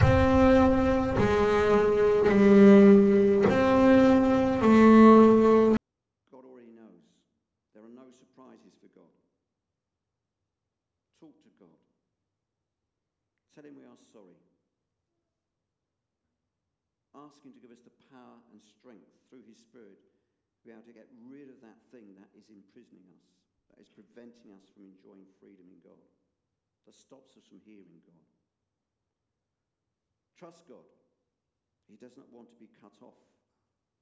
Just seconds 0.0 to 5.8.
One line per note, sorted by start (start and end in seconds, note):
0.01 1.16 C4
1.17 2.29 G#3
2.29 3.44 G3
3.49 4.62 C4
4.62 5.77 A3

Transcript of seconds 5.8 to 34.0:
God already knows. There are no surprises for God. Talk to God. Tell Him we are sorry. Ask Him to give us the power and strength through His Spirit to be able to get rid of that thing that is imprisoning us, that is preventing us from enjoying freedom in God, that stops us from hearing God. Trust God. He does not want to be cut off